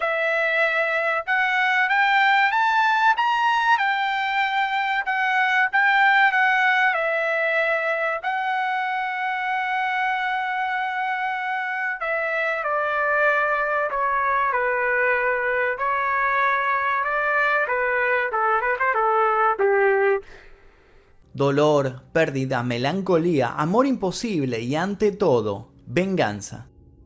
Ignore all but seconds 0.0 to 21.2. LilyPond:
\new Staff \with { instrumentName = "trumpet" } { \time 4/4 \tempo 4 = 95 e''2 fis''4 g''4 | a''4 ais''4 g''2 | fis''4 g''4 fis''4 e''4~ | e''4 fis''2.~ |
fis''2. e''4 | d''2 cis''4 b'4~ | b'4 cis''2 d''4 | b'4 a'8 b'16 c''16 a'4 g'4 | }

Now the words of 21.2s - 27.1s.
Dolor, pérdida, melancolía, amor imposible y ante todo, venganza.